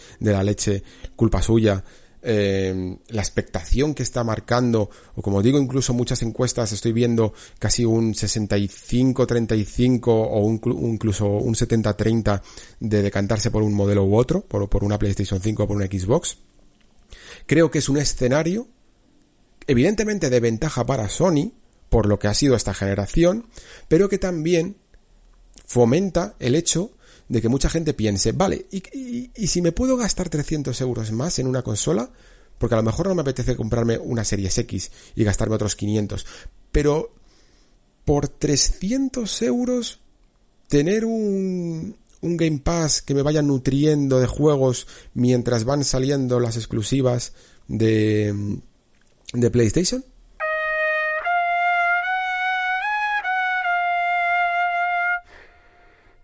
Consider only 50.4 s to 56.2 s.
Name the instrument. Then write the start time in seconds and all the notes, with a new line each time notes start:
trumpet
50.40 D#5
51.24 F5
52.02 F#5
52.81 G#5
53.23 F#5
53.63 F5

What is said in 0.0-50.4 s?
de la leche, culpa suya, eh, la expectación que está marcando, o como digo, incluso muchas encuestas estoy viendo casi un 65-35 o incluso un 70-30 de decantarse por un modelo u otro, por, por una PlayStation 5 o por una Xbox. Creo que es un escenario evidentemente de ventaja para Sony, por lo que ha sido esta generación, pero que también fomenta el hecho de que mucha gente piense, vale, ¿y, si me puedo gastar 300 euros más en una consola? Porque a lo mejor no me apetece comprarme una Series X y gastarme otros 500, pero por 300 euros tener un, un Game Pass que me vaya nutriendo de juegos mientras van saliendo las exclusivas de, de PlayStation?